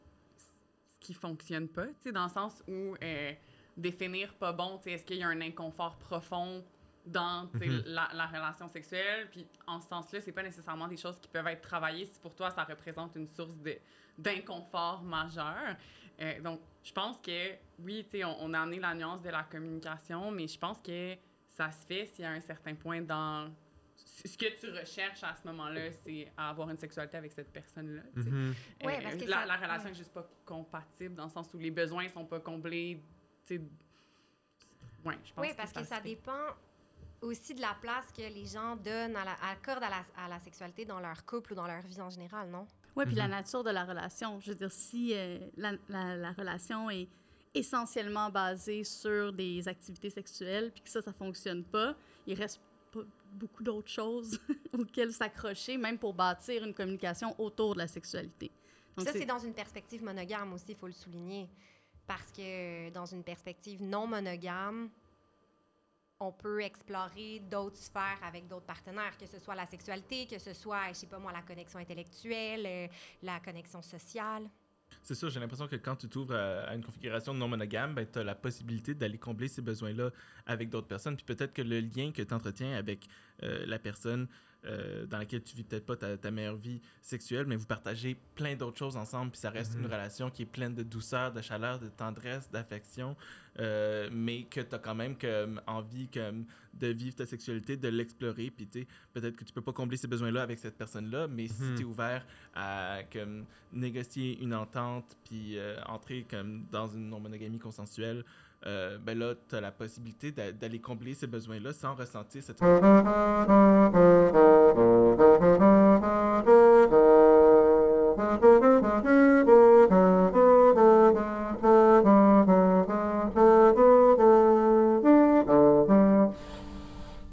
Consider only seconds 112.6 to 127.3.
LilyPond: \new Staff \with { instrumentName = "bassoon" } { \time 4/4 \tempo 4 = 140 f8 g8 gis4 g4 f4 | dis4 ais,4 dis8 f8 g4 | gis4 ais4 dis2~ | dis4 gis8 ais8 c'8 gis8 cis'4 |
ais4 fis4 b4 a4 | gis4 a4 g4 fis4 | gis4 a4 b4 a4~ | a4 d'4 d4 g4 | }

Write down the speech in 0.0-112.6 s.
ce qui fonctionne pas, tu sais, dans le sens où euh, définir pas bon, tu sais, est-ce qu'il y a un inconfort profond dans Mhm. la, la relation sexuelle, puis en ce sens-là, c'est pas nécessairement des choses qui peuvent être travaillées si pour toi ça représente une source de d'inconfort majeur. Euh, donc, je pense que oui, tu sais, on, on a amené la nuance de la communication, mais je pense que ça se fait s'il y a un certain point dans ce que tu recherches à ce moment-là, c'est à avoir une sexualité avec cette personne-là. Mhm. Ouais, Euh, parce que la, ça- la relation ouais. est juste pas compatible dans le sens où les besoins sont pas comblés. Ouais, je pense Oui, parce que, ça dépend aussi de la place que les gens donnent, à la, accordent à la, à la sexualité dans leur couple ou dans leur vie en général, non? Oui, puis la Mhm. nature de la relation. Je veux dire, si euh, la, la- la relation est essentiellement basée sur des activités sexuelles, puis que ça, ça fonctionne pas, il reste pas beaucoup d'autres choses auxquelles s'accrocher, même pour bâtir une communication autour de la sexualité. Donc, ça, c'est dans une perspective monogame aussi, il faut le souligner. Parce que dans une perspective non monogame, on peut explorer d'autres sphères avec d'autres partenaires, que ce soit la sexualité, que ce soit, je sais pas moi, la connexion intellectuelle, euh, la connexion sociale. C'est sûr, j'ai l'impression que quand tu t'ouvres à, une configuration non monogame, ben, tu as la possibilité d'aller combler ces besoins-là avec d'autres personnes. Puis peut-être que le lien que tu entretiens avec euh, la personne euh, dans laquelle tu vis peut-être pas ta, ta meilleure vie sexuelle, mais vous partagez plein d'autres choses ensemble, puis ça reste Mhm. une relation qui est pleine de douceur, de chaleur, de tendresse, d'affection, euh, mais que tu as quand même comme, envie comme, de vivre ta sexualité, de l'explorer, puis peut-être que tu peux pas combler ces besoins-là avec cette personne-là, mais si Mhm. tu es ouvert à comme, négocier une entente, puis entrer comme, dans une non-monogamie consensuelle, euh, ben là, tu as la possibilité d'a- d'aller combler ces besoins-là sans ressentir cette